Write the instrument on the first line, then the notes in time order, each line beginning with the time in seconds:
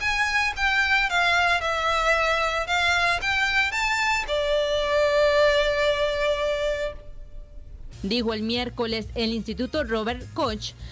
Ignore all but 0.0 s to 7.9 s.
violin
0.00 G#5
0.56 G5
1.09 F5
1.60 E5
2.66 F5
3.21 G5
3.71 A5
4.27 D5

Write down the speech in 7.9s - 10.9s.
dijo el miércoles el Instituto Robert Koch,